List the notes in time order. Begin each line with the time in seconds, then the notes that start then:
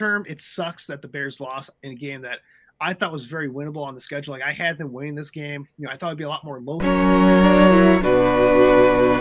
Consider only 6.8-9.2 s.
6.80 F#3 C#4 A#4 C#5
7.42 D4
7.71 E4
8.02 B2 D4 F#4 B4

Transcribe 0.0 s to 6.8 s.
term, it sucks that the Bears lost in a game that I thought was very winnable on the schedule. Like I had them winning this game. You know, I thought it'd be a lot more low